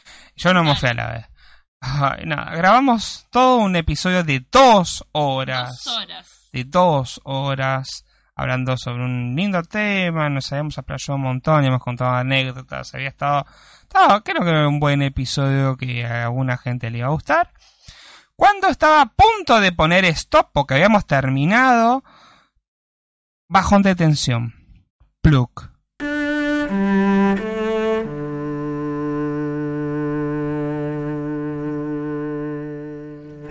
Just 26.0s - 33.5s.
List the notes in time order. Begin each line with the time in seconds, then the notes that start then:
26.00 D4
26.68 G3
27.38 A3
28.04 D3